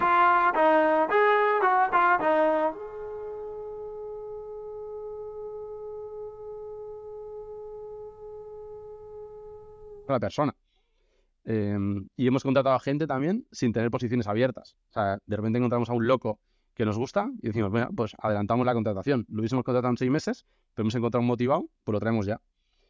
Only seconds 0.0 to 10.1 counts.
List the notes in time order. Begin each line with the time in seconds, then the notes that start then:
0.00 F4
0.54 D#4
1.09 G#4
1.61 F#4
1.92 F4
2.20 D#4
2.72 G#4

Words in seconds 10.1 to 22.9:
a la persona. Eh, y hemos contratado a gente también sin tener posiciones abiertas. O sea, de repente encontramos a un loco que nos gusta y decimos, bueno, pues adelantamos la contratación. Lo hubiésemos contratado en seis meses, pero hemos encontrado un motivado, pues lo traemos ya.